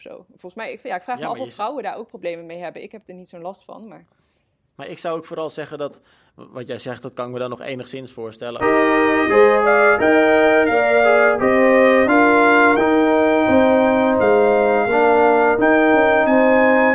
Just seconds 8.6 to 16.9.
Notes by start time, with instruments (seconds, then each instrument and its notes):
8.60 tuba D#4, trombone G4, horn A#4, trumpet D#5
9.27 tuba G#3, trombone G#4, horn C5
9.63 horn D5, trumpet F5
9.99 tuba D#4, trombone A#4, horn D#5, trumpet G5
10.66 tuba A#3, horn D5, trumpet F5
11.04 trombone G#4
11.39 tuba C4, trombone G4, horn C5, trumpet D#5
12.06 tuba D4, trombone F4, horn A#4, trumpet F5
12.76 tuba D#4, trombone D#4, trumpet G5
13.45 tuba C4, horn C5
14.20 tuba G#3, trumpet F5
14.86 tuba A#3, trombone D4, horn A#4
15.58 trombone D#4, tuba D#4, trumpet G5
15.93 tuba C#4
16.25 tuba C4, horn C5, trumpet G#5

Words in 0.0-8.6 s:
zo. Volgens mij, ik, ja, ik vraag me af of vrouwen daar ook problemen mee hebben. Ik heb er niet zo'n last van, maar... Maar ik zou ook vooral zeggen dat, wat jij zegt, dat kan ik me dan nog enigszins voorstellen.